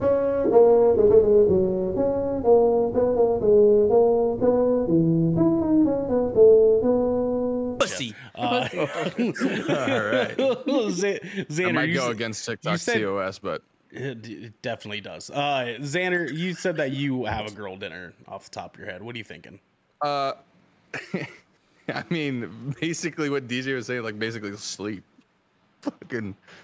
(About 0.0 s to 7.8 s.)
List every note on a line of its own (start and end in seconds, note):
0.00 0.49 C#4
0.51 0.97 A#3
0.97 1.09 G#3
1.09 1.22 A3
1.22 1.46 G#3
1.48 1.95 F#3
1.95 2.43 C#4
2.43 2.92 A#3
2.94 3.16 B3
3.16 3.40 A#3
3.41 3.89 G#3
3.89 4.38 A#3
4.40 4.87 B3
4.87 5.35 E3
5.36 5.60 E4
5.60 5.84 D#4
5.84 6.08 C#4
6.08 6.33 B3
6.35 6.82 A3
6.82 7.79 B3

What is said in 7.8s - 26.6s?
Pussy. Uh, All right. Z- I Xander, might go s- against you TikTok said- COS, but It, it definitely does. Uh, Xander, you said that you have a girl dinner off the top of your head. What are you thinking? I mean, basically what DJ was saying, like basically sleep. Fucking,